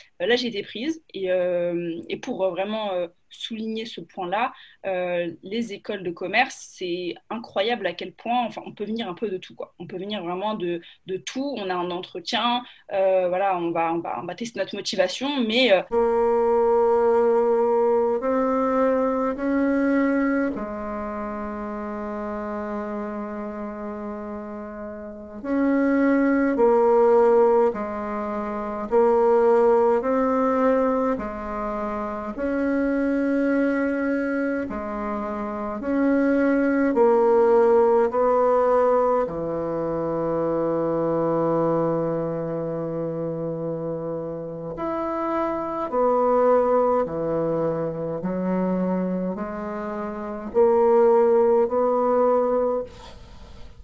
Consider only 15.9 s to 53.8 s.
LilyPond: \new Staff \with { instrumentName = "bassoon" } { \time 4/4 \tempo 4 = 52 ais2 c'4 cis'4 | gis1~ | gis16 cis'4 ais4 gis4 ais8.~ | ais16 c'4 gis4 cis'4.~ cis'16~ |
cis'16 gis4 cis'4 ais4 b8.~ | b16 e2.~ e8.~ | e4 e'4 b4 e4 | fis4 gis4 ais4 b4 | }